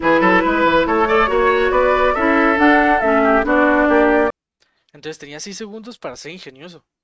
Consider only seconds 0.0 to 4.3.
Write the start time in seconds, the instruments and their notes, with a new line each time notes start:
0.00 bassoon E3, clarinet E4, oboe G#4, flute B4
0.20 bassoon F#3, oboe A4
0.45 bassoon G#3, oboe B4
0.64 bassoon E3
0.85 bassoon A3, oboe A4, flute C#5
1.07 clarinet A4, oboe D5
1.27 bassoon A#3, clarinet F#4, oboe C#5
1.71 bassoon B3, oboe B4, flute D5
2.14 bassoon C#4, clarinet E4, oboe A4, flute E5
2.56 clarinet D4, bassoon D4, flute F#5
3.00 bassoon A3, clarinet C#4, flute E5
3.23 oboe G4
3.43 bassoon B3, clarinet D4, oboe F#4, flute D5
3.88 bassoon A#3, oboe G4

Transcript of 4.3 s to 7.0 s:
Entonces tenías 6 segundos para ser ingenioso.